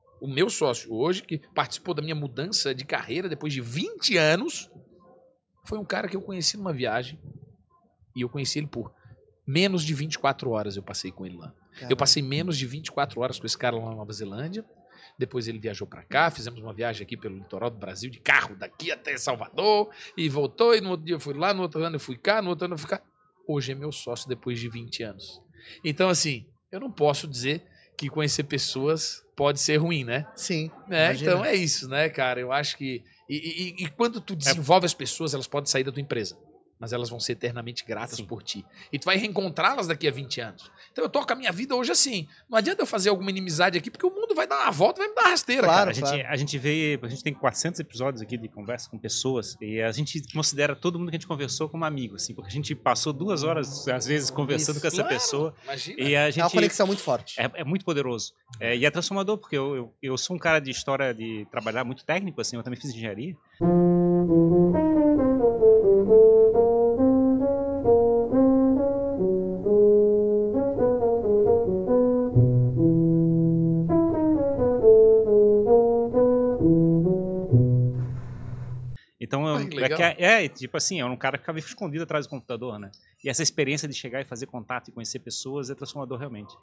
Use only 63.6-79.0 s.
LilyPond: \new Staff \with { instrumentName = "tuba" } { \time 4/4 \tempo 4 = 134 f4. e8 f8 dis'8 d'8 c'8 | ais8 a8 g8 a4 ais4 c'8~ | c'8 cis'4 ais4 c'4 cis'8~ | cis'8 fis4 gis2 cis'8 |
b8 ais8 gis8 ais8 fis8 b4 b,8~ | b,8 e2~ e8 e'8 dis'8 | cis'8 b8 a4 gis4 ais4 | b4 e4 fis4 b,4 | }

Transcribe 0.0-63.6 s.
o meu sócio hoje, que participou da minha mudança de carreira depois de 20 anos, foi um cara que eu conheci numa viagem. E eu conheci ele por menos de 24 horas eu passei com ele lá. Eu passei menos de 24 horas com esse cara lá na Nova Zelândia. Depois ele viajou pra cá, fizemos uma viagem aqui pelo litoral do Brasil, de carro, daqui até Salvador, e voltou. E no outro dia eu fui lá, no outro ano eu fui cá, no outro ano eu fui cá. hoje é meu sócio depois de 20 anos. Então, assim, eu não posso dizer que conhecer pessoas pode ser ruim, né? Sim. né? Então é isso, né, cara? Eu acho que. E, e- e quando tu desenvolve as pessoas, elas podem sair da tua empresa. Mas elas vão ser eternamente gratas Sim. por ti. E tu vai reencontrá-las daqui a 20 anos. Então eu toco a minha vida hoje assim. Não adianta eu fazer alguma inimizade aqui, porque o mundo vai dar uma volta, vai me dar rasteira, Claro. cara. A gente, a gente vê, a gente tem 400 episódios aqui de conversa com pessoas e a gente considera todo mundo que a gente conversou como amigo, assim, porque a gente passou duas horas, às vezes, conversando Isso. com essa Claro, pessoa Imagina. e a É uma gente... conexão muito forte. É, é muito poderoso. É, e é transformador, porque eu, eu, eu sou um cara de história de trabalhar muito técnico, assim, eu também fiz engenharia.